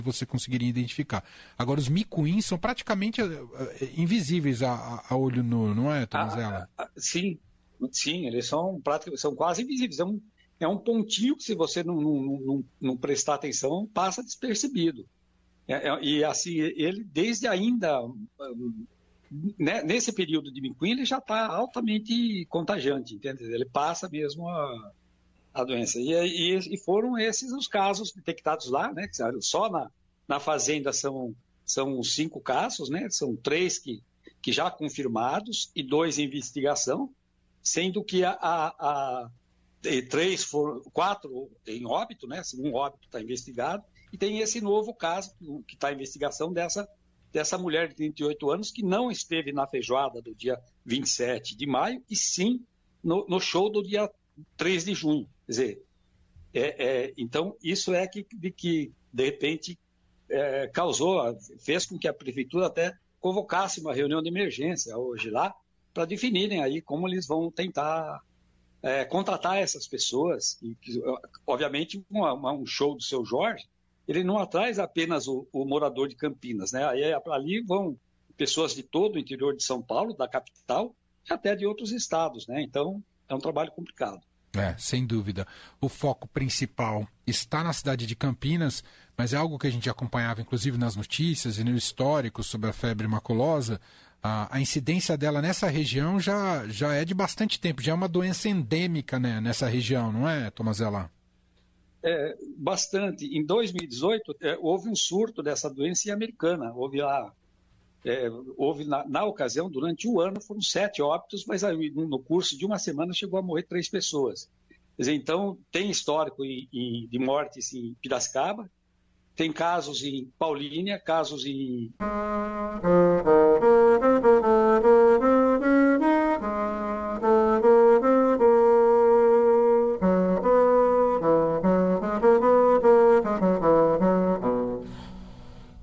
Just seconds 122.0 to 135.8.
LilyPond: \new Staff \with { instrumentName = "bassoon" } { \time 4/4 \tempo 4 = 150 gis2 f4 dis4 | ais4 c'8 ais8 a4 ais4 | c'4 cis'4 dis'4 gis4~ | gis4 a4 ais4 c'4 |
ais1 | fis4 b2 e4 | fis4 gis8 ais8 b4 ais4 | gis8 fis8 e4 fis4 b,4 | }